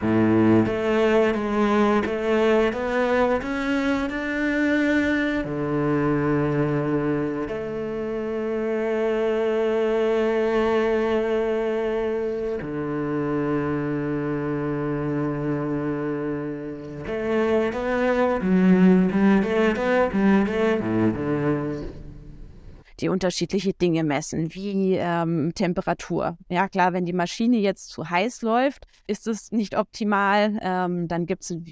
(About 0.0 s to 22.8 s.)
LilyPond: \new Staff \with { instrumentName = "cello" } { \time 4/4 \tempo 4 = 88 a,4 a4 gis4 a4 | b4 cis'4 d'2 | d2. a4~ | a1~ |
a2~ a8 d4.~ | d1~ | d4 a4 b4 fis4 | g8 a8 b8 g8 a8 a,8 d4 | }